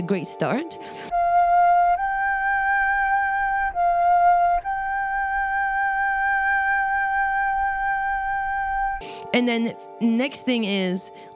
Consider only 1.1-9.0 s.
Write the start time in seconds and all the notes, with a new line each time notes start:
1.10 F5
1.96 G5
3.72 F5
4.63 G5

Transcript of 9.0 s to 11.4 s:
And then next thing is